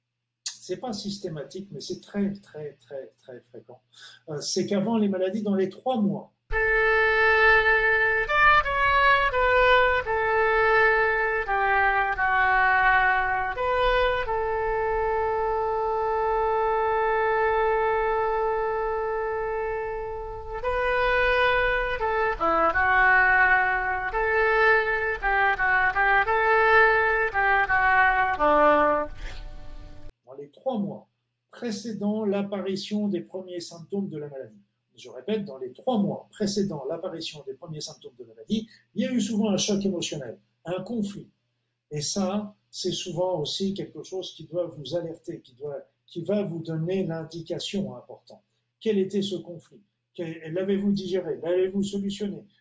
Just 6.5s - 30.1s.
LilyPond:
\new Staff \with { instrumentName = "oboe" } { \time 4/4 \tempo 4 = 85 a'2~ a'8 d''8 cis''4 | b'4 a'2 g'4 | fis'2 b'4 a'4~ | a'1~ |
a'1 | b'2 a'8 e'8 fis'4~ | fis'4 a'4. g'8 fis'8 g'8 | a'4. g'8 fis'4 d'4 | }